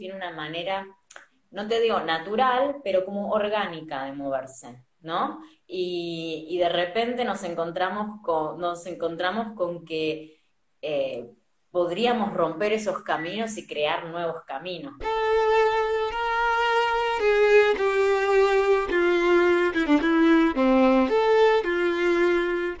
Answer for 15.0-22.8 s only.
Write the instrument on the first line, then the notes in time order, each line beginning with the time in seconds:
violin
15.03 A4
16.11 A#4
17.19 G#4
17.77 G4
18.90 F4
19.74 E4
19.86 D4
20.01 E4
20.55 C4
21.09 A4
21.64 F4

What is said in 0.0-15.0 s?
tiene una manera no te digo natural, pero como orgánica de moverse, ¿no? Y, de repente nos encontramos con, nos encontramos con que eh, podríamos romper esos caminos y crear nuevos caminos,